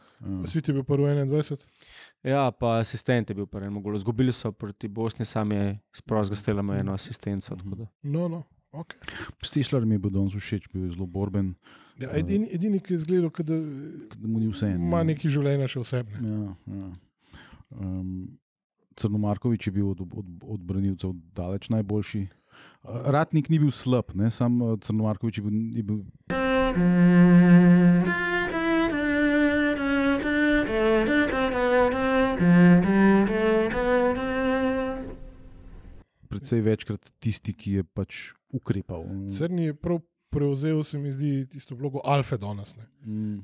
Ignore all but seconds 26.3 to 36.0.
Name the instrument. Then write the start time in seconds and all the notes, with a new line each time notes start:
cello
26.30 C4
26.75 F3
28.05 F4
28.52 E4
28.90 D4
29.77 C#4
30.22 D4
30.67 A3
31.07 D4
31.31 C4
31.52 B3
31.92 C4
32.39 F3
32.83 G3
33.27 A3
33.72 B3
34.15 C4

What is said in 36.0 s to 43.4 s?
precej večkrat tisti, ki je pač ukrepal. Crni je prav prevzel, se mi zdi, tisto vlogo Alfa danes, ne. Mm.